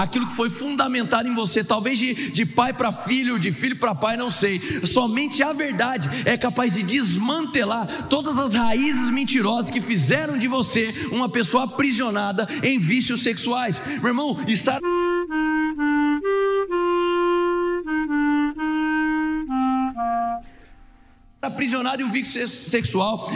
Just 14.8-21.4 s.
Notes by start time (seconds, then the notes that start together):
14.80 F4
15.26 D#4
15.75 D4
16.21 G4
16.68 F4
17.83 D#4
18.06 D4
18.55 D#4
19.45 C4
19.94 A#3